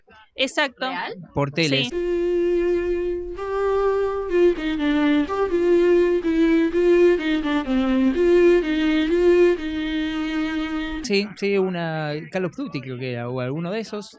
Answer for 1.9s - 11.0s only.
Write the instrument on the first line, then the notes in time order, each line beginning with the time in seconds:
viola
1.92 F4
3.36 G4
4.30 F4
4.57 D#4
4.78 D4
5.28 G4
5.50 F4
6.23 E4
6.72 F4
7.18 D#4
7.42 D4
7.65 C4
8.14 F4
8.62 D#4
9.08 F4
9.57 D#4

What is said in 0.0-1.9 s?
Exacto. ¿Real? por tele, Sí.